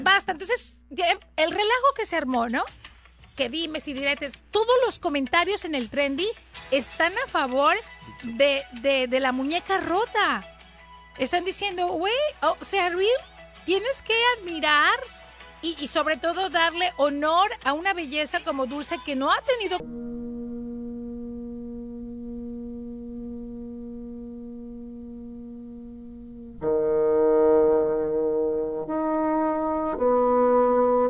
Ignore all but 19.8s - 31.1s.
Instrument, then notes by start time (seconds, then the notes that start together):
bassoon
19.80 A#3
26.61 D#3
28.86 D#4
29.97 B3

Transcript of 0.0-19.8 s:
Basta. Entonces, el relajo que se armó, ¿no? Que dimes y diretes, todos los comentarios en el trendy están a favor de, de, de la muñeca rota. Están diciendo, güey, o sea, real, tienes que admirar y, y sobre todo darle honor a una belleza como Dulce que no ha tenido